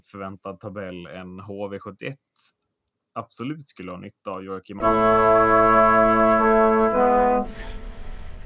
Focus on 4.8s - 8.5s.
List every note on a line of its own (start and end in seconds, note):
4.80 6.37 A2
4.80 6.89 A3
4.80 7.41 E4
4.80 6.89 C#5
6.38 6.90 A3
6.92 7.44 G#3
6.92 7.45 B3
6.92 7.44 B4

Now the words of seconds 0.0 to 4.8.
förväntad tabell än HV71 absolut skulle ha nytta av Joakim